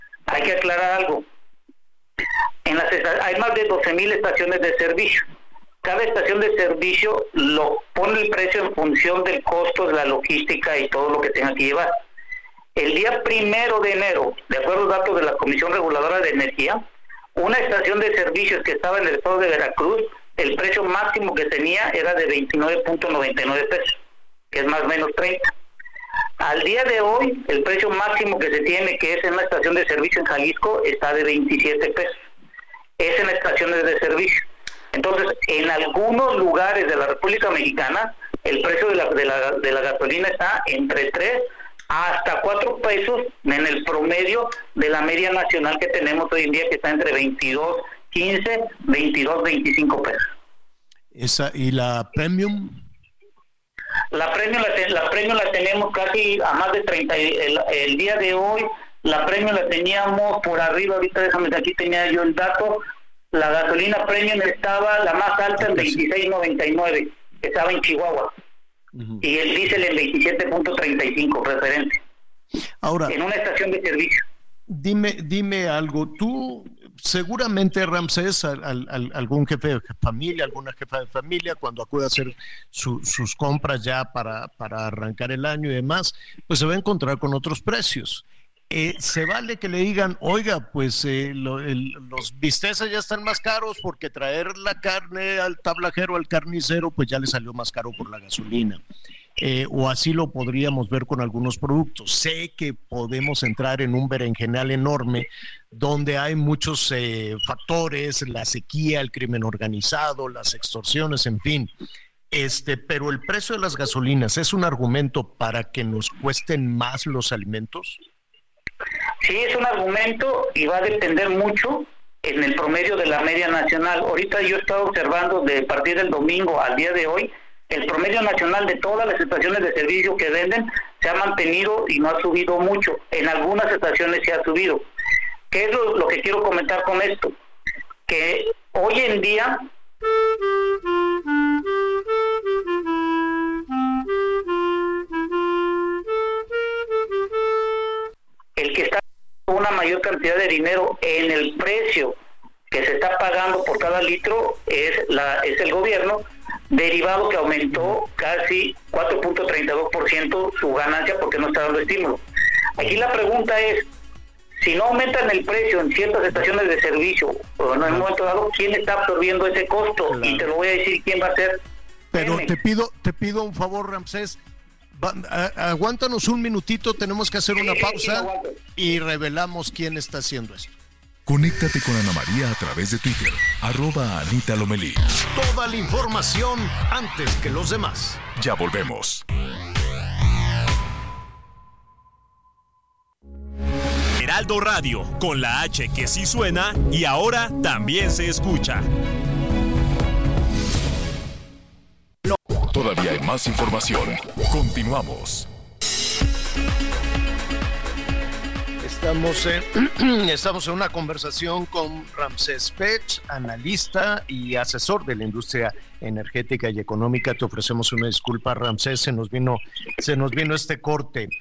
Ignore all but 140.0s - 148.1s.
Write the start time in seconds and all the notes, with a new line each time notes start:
140.02 A4
140.38 G4
140.82 F4
141.23 D4
141.63 G4
142.05 A4
142.43 G4
142.64 F4
142.82 E4
143.67 C4
144.05 G4
144.44 F4
145.10 E4
145.28 F4
146.04 A4
146.49 A#4
146.87 A4
147.08 G4
147.30 A4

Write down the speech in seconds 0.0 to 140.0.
Hay que aclarar algo. En las, hay más de 12.000 estaciones de servicio. Cada estación de servicio lo pone el precio en función del costo de la logística y todo lo que tenga que llevar. El día primero de enero, de acuerdo a los datos de la Comisión Reguladora de Energía, una estación de servicios que estaba en el estado de Veracruz, el precio máximo que tenía era de 29.99 pesos, que es más o menos 30. Al día de hoy, el precio máximo que se tiene, que es en la estación de servicio en Jalisco, está de 27 pesos. Es en estaciones de servicio. Entonces, en algunos lugares de la República Mexicana, el precio de la, de la, de la gasolina está entre 3 hasta 4 pesos en el promedio de la media nacional que tenemos hoy en día, que está entre 22, 15, 22, 25 pesos. Esa, ¿Y la premium? La premium la, la premium la tenemos casi a más de 30. El, el, día de hoy, la premium la teníamos por arriba. Ahorita déjame aquí tenía yo el dato. La gasolina premium estaba la más alta en 26.99. Estaba en Chihuahua. Y el diésel en 27.35, referente. Ahora. En una estación de servicio. Dime, dime algo. Tú seguramente Ramsés, algún jefe de familia, alguna jefa de familia, cuando acude a hacer sus compras ya para, para, arrancar el año y demás, pues se va a encontrar con otros precios. Eh, se vale que le digan, oiga, pues eh, los bisteces ya están más caros porque traer la carne al tablajero, al carnicero, pues ya le salió más caro por la gasolina. Eh, o así lo podríamos ver con algunos productos. Sé que podemos entrar en un berenjenal enorme donde hay muchos eh, factores, la sequía, el crimen organizado, las extorsiones, en fin. Este, pero el precio de las gasolinas es un argumento para que nos cuesten más los alimentos. Sí, es un argumento y va a depender mucho en el promedio de la media nacional. Ahorita yo he estado observando de partir del domingo al día de hoy el promedio nacional de todas las estaciones de servicio que venden se ha mantenido y no ha subido mucho. En algunas estaciones se ha subido. ¿Qué es lo, que quiero comentar con esto? Que hoy en día